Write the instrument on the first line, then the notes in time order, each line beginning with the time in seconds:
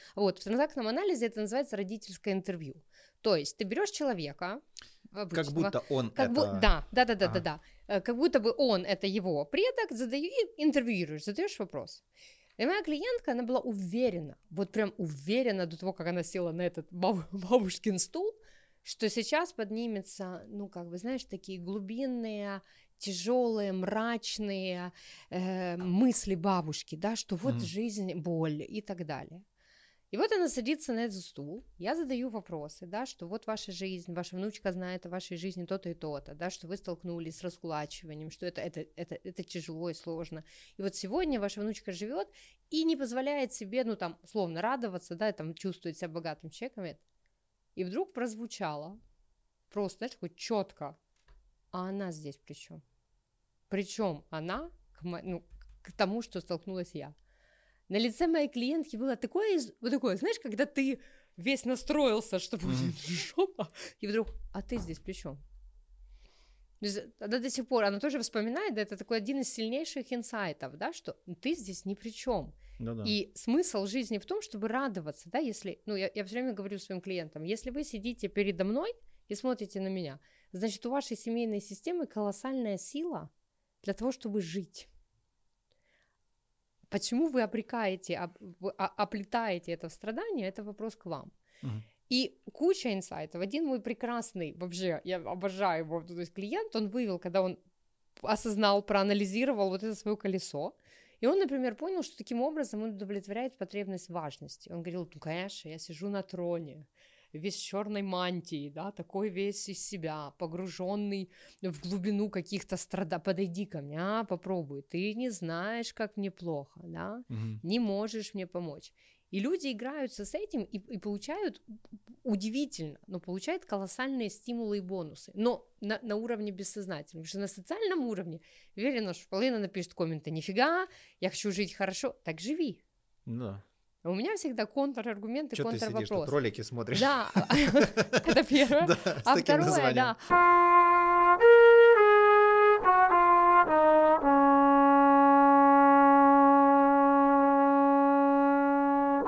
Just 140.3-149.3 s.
trombone
140.30 F4
141.39 A#4
141.95 G#4
142.84 F#4
143.10 F4
143.66 D#4
144.20 C#4